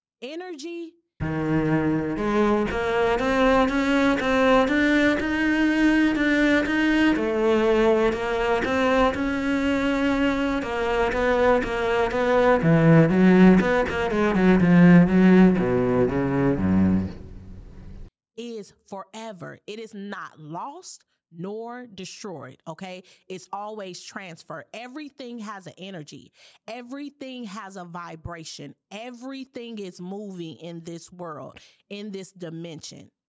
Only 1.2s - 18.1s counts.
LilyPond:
\new Staff \with { instrumentName = "cello" } { \time 4/4 \tempo 4 = 121 dis2 gis4 ais4 | c'4 cis'4 c'4 d'4 | dis'2 d'4 dis'4 | a2 ais4 c'4 |
cis'2. ais4 | b4 ais4 b4 e4 | fis4 b8 ais8 gis8 fis8 f4 | fis4 b,4 cis4 fis,4 | }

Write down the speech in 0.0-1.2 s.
Energy